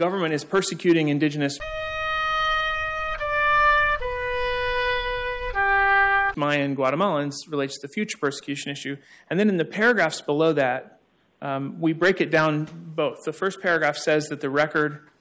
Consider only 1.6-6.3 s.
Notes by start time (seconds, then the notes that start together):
1.60 D#5
3.19 D5
4.00 B4
5.53 G4